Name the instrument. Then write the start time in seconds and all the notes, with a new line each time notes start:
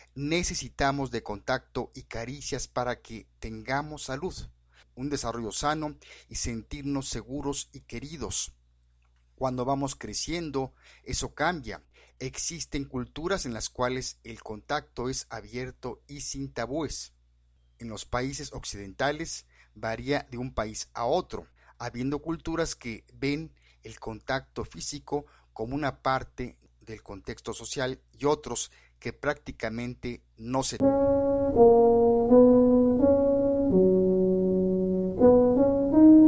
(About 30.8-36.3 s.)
tuba
30.80 C#4
31.55 A#3
32.28 B3
32.99 C#4
33.70 F#3
35.20 B3
35.56 C#4
35.92 D#4